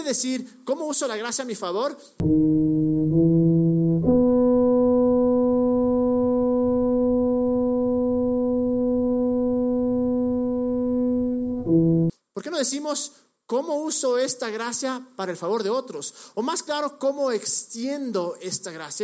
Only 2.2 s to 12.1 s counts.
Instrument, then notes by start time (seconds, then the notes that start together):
tuba
2.20 D#3
3.10 E3
4.05 B3
11.65 E3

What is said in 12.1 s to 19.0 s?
¿Por qué no decimos, ¿Cómo uso esta gracia para el favor de otros? O más claro, ¿cómo extiendo esta gracia?